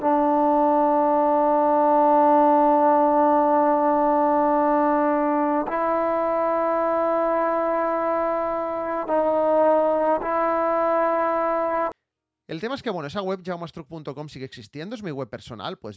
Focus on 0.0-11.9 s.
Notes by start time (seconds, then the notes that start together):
0.00 D4
5.68 E4
9.07 D#4
10.21 E4